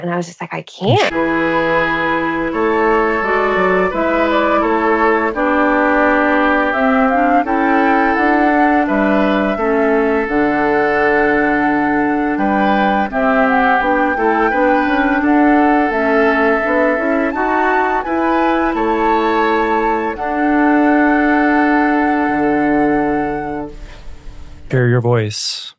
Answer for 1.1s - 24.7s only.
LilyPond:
<<
  \new Staff \with { instrumentName = "flute" } { \time 4/4 \tempo 4 = 85 b'2 cis''4 d''4 | e''8 d''8 cis''4 d''2 | e''8 f''8 g''4 fis''4 e''4~ | e''4 fis''2. |
g''4 e''8 fis''8 g''2 | fis''4 e''2 a''4 | gis''4 a''2 fis''4~ | fis''1 | }
  \new Staff \with { instrumentName = "oboe" } { \time 4/4 gis'2 a'2 | b'4 a'4 g'2~ | g'4 a'2 b'4 | a'1 |
b'4 g'4. a'8 b'4 | a'2. fis'4 | b'4 cis''2 a'4~ | a'1 | }
  \new Staff \with { instrumentName = "clarinet" } { \time 4/4 e'2. fis'4 | e'2 d'2 | c'8 d'8 e'4. d'4. | cis'4 d'2.~ |
d'4 c'4 d'8 e'8 d'4~ | d'4 cis'4 d'8 e'8 fis'4 | e'2. d'4~ | d'1 | }
  \new Staff \with { instrumentName = "bassoon" } { \time 4/4 e2 a4 gis8 fis8 | gis4 a4 b2 | c'4 cis'4 d'4 g4 | a4 d2. |
g4 c'4 b8 a8 b8 cis'8 | d'4 a4 b8 cis'8 dis'4 | e'4 a2 d'4~ | d'2 d2 | }
>>